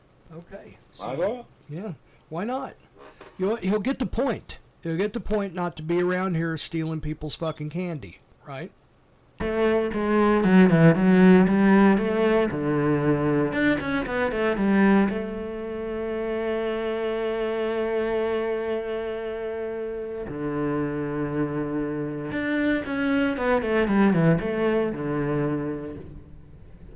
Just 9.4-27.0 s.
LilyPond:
\new Staff \with { instrumentName = "cello" } { \time 4/4 \tempo 4 = 116 a4 gis4 fis8 e8 fis4 | g4 a4 d2 | d'8 cis'8 b8 a8 g4 a4~ | a1~ |
a1~ | a4 d2.~ | d4 d'4 cis'4 b8 a8 | g8 e8 a4 d2 | }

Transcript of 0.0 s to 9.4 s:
Okay. Well. Yeah. Why not? You'll, he'll get the point. He'll get the point not to be around here stealing people's fucking candy, right?